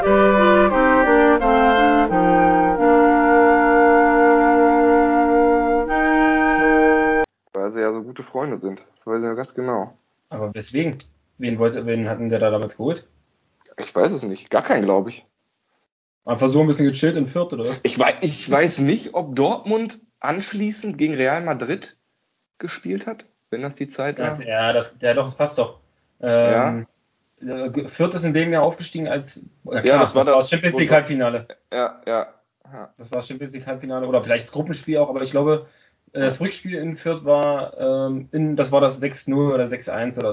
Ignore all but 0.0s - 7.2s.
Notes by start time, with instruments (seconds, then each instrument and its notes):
0.00 bassoon G3, clarinet G4, oboe B4, flute D5
0.37 clarinet F4
0.69 bassoon C4, clarinet D#4, oboe G4, flute C5
1.02 bassoon A#3, clarinet D4, flute D5
1.39 bassoon A3, clarinet C4, oboe C5, flute F5
1.76 clarinet D4
2.07 bassoon F3, clarinet D#4, oboe A#4, flute G5
2.75 bassoon A#3, clarinet D4, flute F5
5.86 clarinet D#4, bassoon D#4, flute G5
6.57 bassoon D#3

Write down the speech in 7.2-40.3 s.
weil sie ja so gute Freunde sind. Das weiß ich ja ganz genau. Aber weswegen? Wen, wollte, wen hatten der da damals geholt? Ich weiß es nicht. Gar keinen, glaube ich. Einfach so ein bisschen gechillt in Fürth, oder? Ich weiß, ich weiß nicht, ob Dortmund anschließend gegen Real Madrid gespielt hat, wenn das die Zeit war. Ja, das, ja doch, das passt doch. Ähm, ja. Äh, Fürth ist in dem Jahr aufgestiegen als. Äh, klar, ja, das war das, das Champions League Halbfinale. Ja, ja, ja. Das war das Champions League Halbfinale oder vielleicht das Gruppenspiel auch, aber ich glaube, äh, das Rückspiel in Fürth war, ähm, in, das war das 6-0 oder 6-1 oder